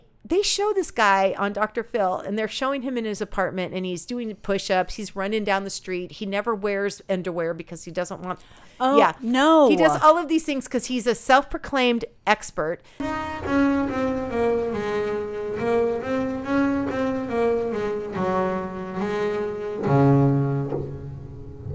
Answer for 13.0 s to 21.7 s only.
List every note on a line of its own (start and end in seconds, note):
13.00 13.43 D#4
13.45 13.88 C#4
13.89 14.30 C4
14.30 14.73 A#3
14.73 15.58 G#3
15.59 16.02 A#3
16.02 16.44 C4
16.44 16.87 C#4
16.90 17.29 C4
17.29 17.71 A#3
17.72 18.15 G#3
18.15 19.00 F#3
19.00 19.85 G#3
19.86 20.72 C#3